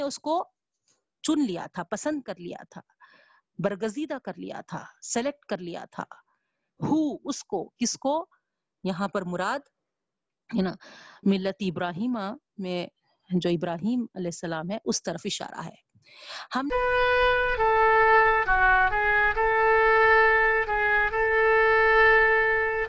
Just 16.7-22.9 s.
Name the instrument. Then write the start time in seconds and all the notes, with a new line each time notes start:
oboe
16.70 B4
17.57 A4
18.46 F#4
18.90 G#4
19.35 A4
20.67 G#4
21.11 A4